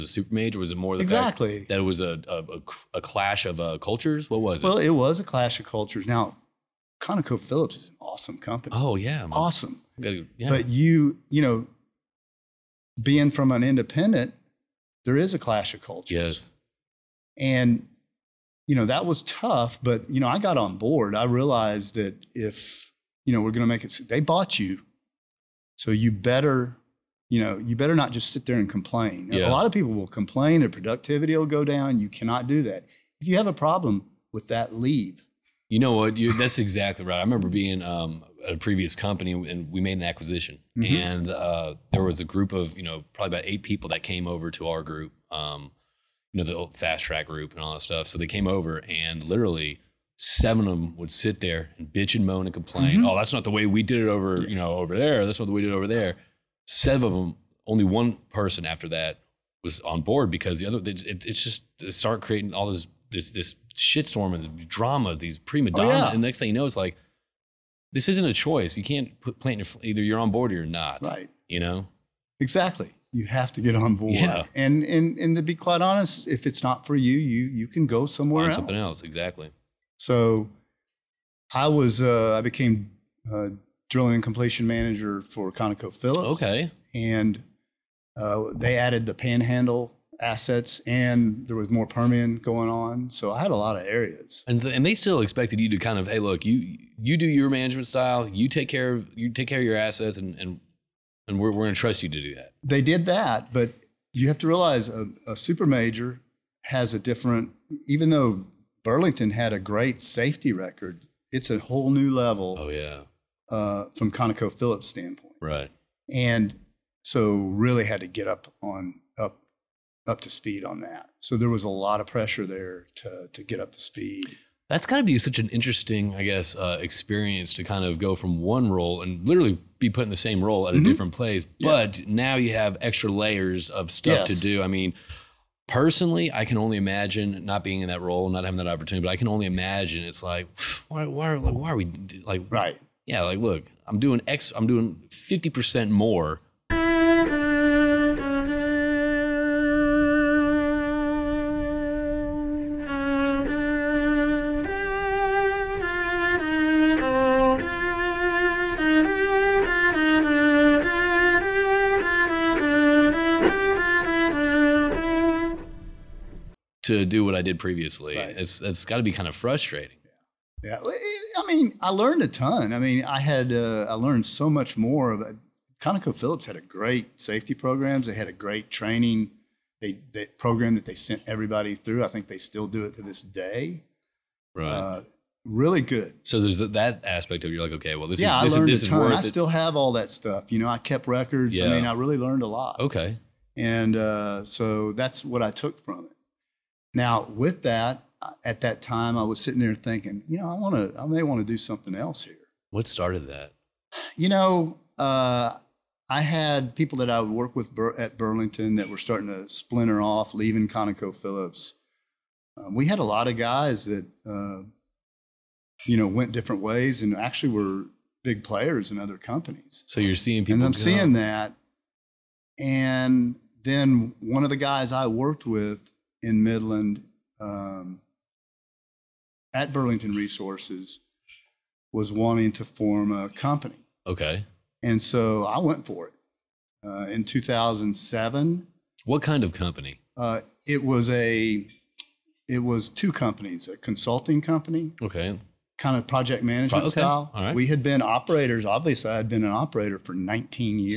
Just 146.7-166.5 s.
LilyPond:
\new Staff \with { instrumentName = "cello" } { \time 4/4 \tempo 4 = 102 e'4 d'4. cis'8 d'4~ | d'1~ | d'2~ d'8 cis'4 d'8~ | d'4. g'2 f'8~ |
f'8 dis'4 c'4 f'4.~ | f'8 dis'8 g'4 f'8 dis'8 d'4 | f'4 g'4 f'8 e'8 d'4 | e'8 g'8 f'8 e'8 d'4 e'4 | }